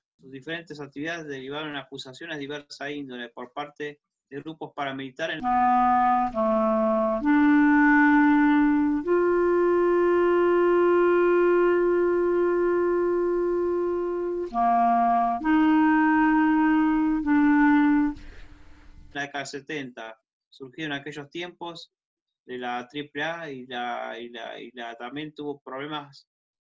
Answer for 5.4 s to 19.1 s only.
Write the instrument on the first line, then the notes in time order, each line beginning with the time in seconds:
clarinet
5.40 B3
6.32 A3
7.21 D4
9.03 F4
14.50 A#3
15.40 D#4
17.22 D4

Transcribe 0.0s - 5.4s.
Sus diferentes actividades derivaron en acusaciones de diversa índole por parte de grupos paramilitares en